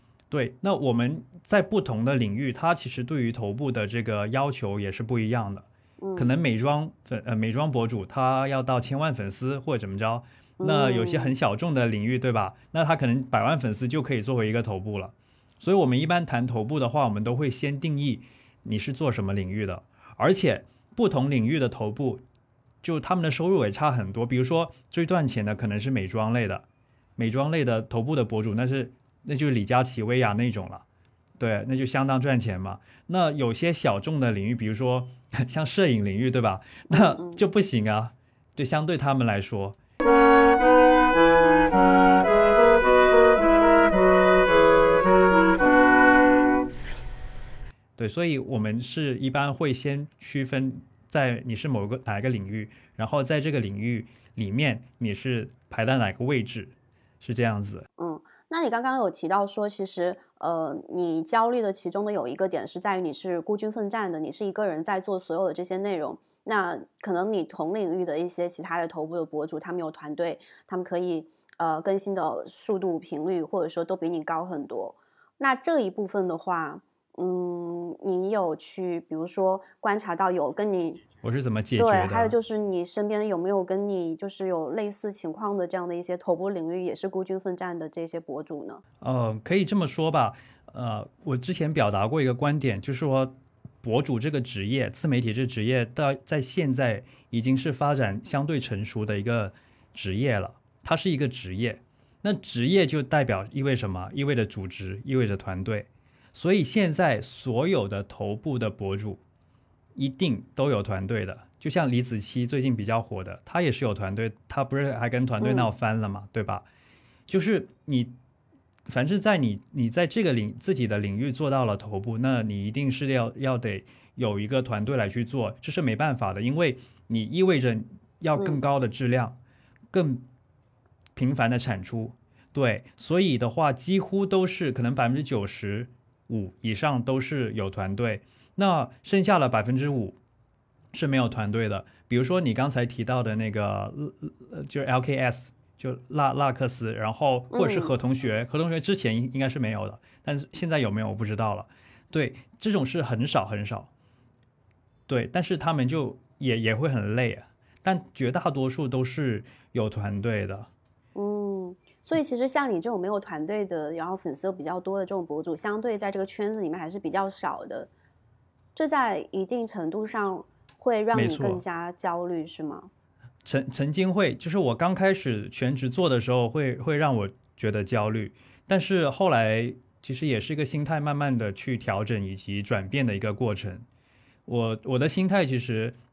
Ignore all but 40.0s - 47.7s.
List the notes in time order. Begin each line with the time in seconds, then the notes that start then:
40.00 A#3 C#4 C#5 F#5
40.58 B3 D#4 B4
41.12 E3 E4 G#5
41.40 D#4
41.69 F#3 C#4 A#4 F#5
42.23 G#3 G#4 B4 E5
42.55 A#3
42.81 B3 F#4 D#5
43.11 A#3
43.35 G#3 E4 E5
43.60 A#4
43.89 F#3 F#4 B4 D#5
44.45 E3 G#4 C#5
45.01 F#3 F#4 A#4
45.30 E4
45.57 B2 D4 F#4 B4